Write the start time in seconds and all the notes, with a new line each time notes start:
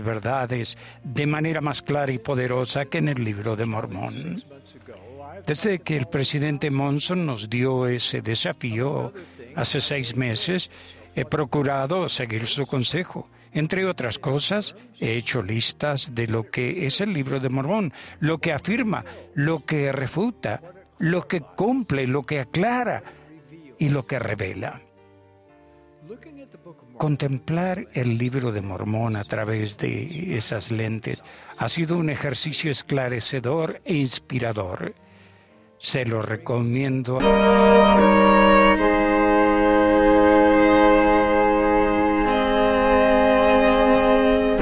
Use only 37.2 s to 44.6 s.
37.20 G3 A#3 A#4 D#5
37.99 D#4 C#5
38.77 G#3 G#4 C5
42.24 C4 D#5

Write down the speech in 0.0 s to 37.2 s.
verdades de manera más clara y poderosa que en el libro de Mormón. Desde que el presidente Monson nos dio ese desafío hace seis meses, he procurado seguir su consejo. Entre otras cosas, he hecho listas de lo que es el libro de Mormón, lo que afirma, lo que refuta, lo que cumple, lo que aclara y lo que revela. Contemplar el libro de Mormón a través de esas lentes ha sido un ejercicio esclarecedor e inspirador. Se lo recomiendo